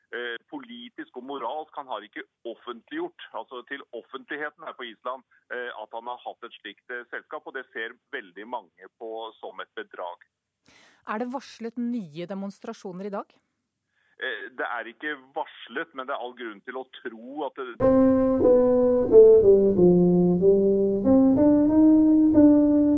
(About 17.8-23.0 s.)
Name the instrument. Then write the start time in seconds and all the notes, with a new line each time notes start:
tuba
17.80 C4
18.42 B3
19.10 A3
19.42 G3
19.76 F3
20.40 G3
21.03 C4
21.36 D4
21.68 D#4
22.34 D4